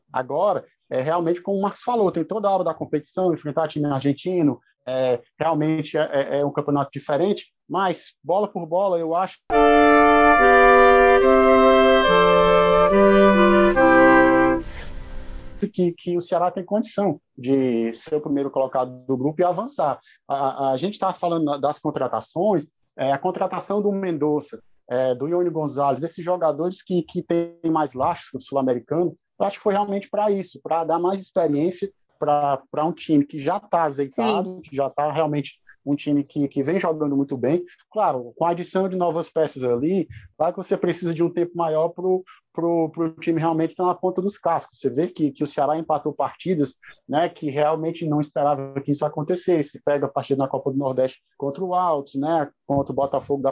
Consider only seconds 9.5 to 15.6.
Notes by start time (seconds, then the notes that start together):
9.50 D4 A4 D5 F5
10.36 B3 G4
11.20 C4 C5 E5
12.03 F3 A4 D5
12.89 G3 G4 B4
13.33 F4
13.73 C3 E4 G4 C5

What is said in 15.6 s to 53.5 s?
que, que o Ceará tem condição de ser o primeiro colocado do grupo e avançar. A, a gente estava falando das contratações, é, a contratação do Mendonça, é, do Ione Gonzalez, esses jogadores que, que têm mais lastro sul-americano, eu acho que foi realmente para isso, para dar mais experiência para um time que já está azeitado, Sim. que já está realmente um time que, que vem jogando muito bem. Claro, com a adição de novas peças ali, claro que você precisa de um tempo maior para o time realmente estar na ponta dos cascos. Você vê que, que o Ceará empatou partidas né, que realmente não esperava que isso acontecesse. Pega a partida na Copa do Nordeste contra o Altos, né, contra o Botafogo da